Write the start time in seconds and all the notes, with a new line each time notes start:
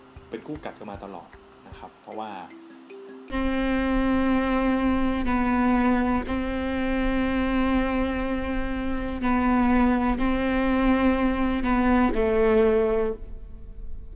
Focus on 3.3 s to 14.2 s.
3.30 C4
5.25 B3
6.26 C4
9.21 B3
10.18 C4
11.63 B3
12.14 A3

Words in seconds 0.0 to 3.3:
เป็นคู่กัดกันมาตลอดนะครับ เพราะว่า